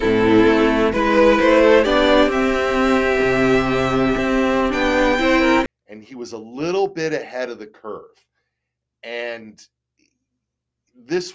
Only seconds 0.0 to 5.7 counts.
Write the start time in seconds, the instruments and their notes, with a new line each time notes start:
0.00 cello A2, viola C4, violin E4 A4
0.46 cello A3
0.92 cello G#3, viola E4, violin B4
1.39 cello A3, violin C5
1.62 violin A4
1.82 cello B3, viola D4, violin G4 D5
2.26 cello C4, viola C4, violin E5
3.22 cello C3
4.17 cello C4
4.70 cello B3, viola D4, violin G5
5.18 cello C4, viola E4, violin C5
5.41 violin A#4